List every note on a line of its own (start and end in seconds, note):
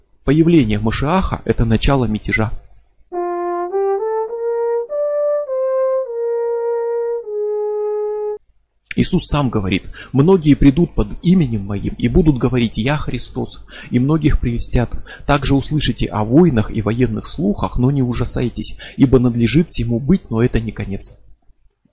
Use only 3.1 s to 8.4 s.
3.12 3.70 F4
3.70 3.98 G4
3.98 4.28 A4
4.28 4.87 A#4
4.89 5.47 D5
5.47 6.05 C5
6.05 7.23 A#4
7.23 8.37 G#4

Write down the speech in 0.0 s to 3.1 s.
появление Машиаха– это начало мятежа.